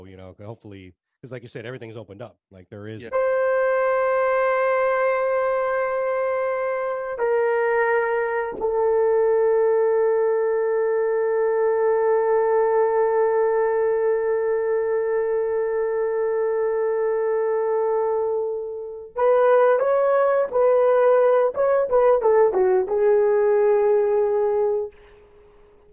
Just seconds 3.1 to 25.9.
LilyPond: \new Staff \with { instrumentName = "horn" } { \time 4/4 \tempo 4 = 88 c''1~ | c''2 ais'2 | a'1~ | a'1~ |
a'1~ | a'2.~ a'8 b'8~ | b'8 cis''4 b'4. cis''8 b'8 | a'8 fis'8 gis'2. | }